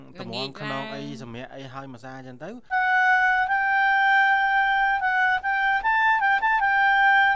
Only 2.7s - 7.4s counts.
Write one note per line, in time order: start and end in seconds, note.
2.70 3.47 F#5
3.47 5.00 G5
5.00 5.39 F#5
5.42 5.81 G5
5.82 6.20 A5
6.20 6.39 G5
6.40 6.60 A5
6.60 7.36 G5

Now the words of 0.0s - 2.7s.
តម្ងខ្នងអីសម្រាប់អីហើយម្សាអញ្ចឹងទៅ